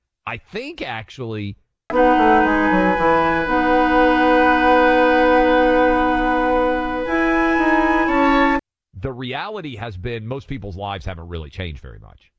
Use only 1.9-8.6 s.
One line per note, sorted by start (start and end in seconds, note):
1.90 2.16 B3
1.90 2.94 D#4
1.90 8.06 B4
1.90 2.45 F#5
2.17 2.43 A3
2.43 2.69 G#3
2.43 3.46 G#5
2.70 2.96 F#3
2.97 3.46 E3
2.97 3.45 E4
3.45 7.05 B3
3.45 7.04 D#4
3.45 7.05 F#5
7.05 8.59 E4
7.05 7.57 E4
7.05 8.07 G#5
7.58 8.07 D#4
8.06 8.59 C#4
8.06 8.58 C#5
8.06 8.59 A5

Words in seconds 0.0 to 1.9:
I think actually